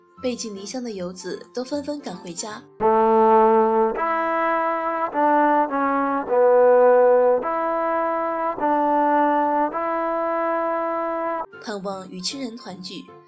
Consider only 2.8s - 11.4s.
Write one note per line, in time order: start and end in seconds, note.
2.80 3.95 A3
3.95 5.11 E4
5.12 5.68 D4
5.68 6.26 C#4
6.28 7.42 B3
7.42 8.57 E4
8.59 9.71 D4
9.71 11.44 E4